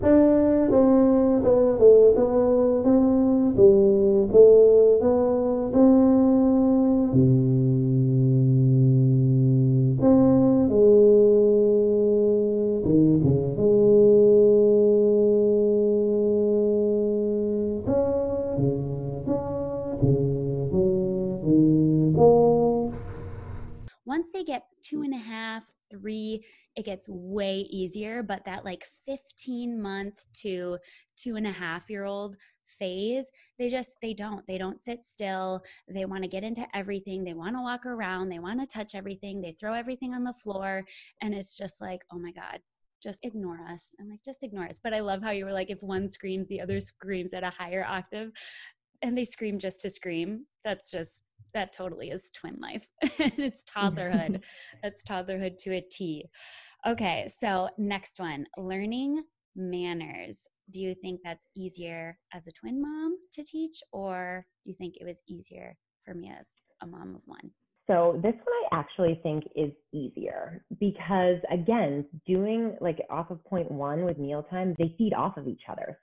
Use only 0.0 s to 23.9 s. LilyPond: \new Staff \with { instrumentName = "tuba" } { \time 4/4 \tempo 4 = 84 d'4 c'4 b8 a8 b4 | c'4 g4 a4 b4 | c'2 c2~ | c2 c'4 gis4~ |
gis2 dis8 cis8 gis4~ | gis1~ | gis4 cis'4 cis4 cis'4 | cis4 fis4 dis4 ais4 | }